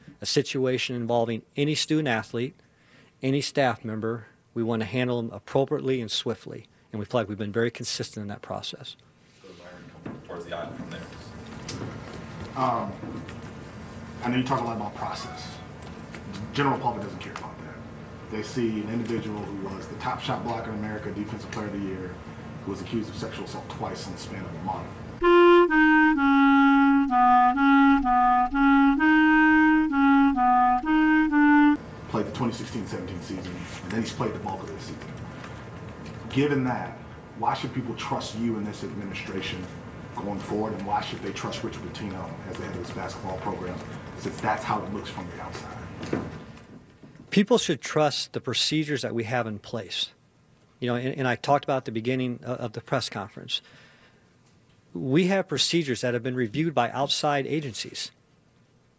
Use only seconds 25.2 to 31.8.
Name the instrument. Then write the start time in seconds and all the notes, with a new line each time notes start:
clarinet
25.21 F4
25.68 D#4
26.15 C#4
27.08 B3
27.54 C#4
28.02 B3
28.51 C#4
28.97 D#4
29.89 C#4
30.33 B3
30.82 D#4
31.29 D4